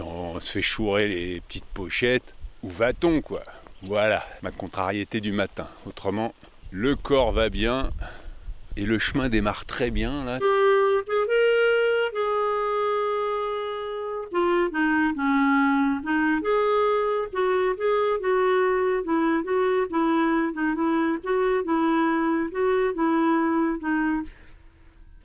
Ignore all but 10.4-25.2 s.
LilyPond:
\new Staff \with { instrumentName = "clarinet" } { \time 4/4 \tempo 4 = 139 g'4. gis'8 ais'2 | gis'1~ | gis'4 f'4 dis'4 cis'4~ | cis'4 dis'4 gis'2 |
fis'4 gis'4 fis'2 | e'4 fis'4 e'4. dis'8 | e'4 fis'4 e'2 | fis'4 e'2 dis'4 | }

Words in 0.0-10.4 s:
on se fait chourer les petites pochettes, où va-t-on, quoi? Voilà, ma contrariété du matin. Autrement, le corps va bien et le chemin démarre très bien, là,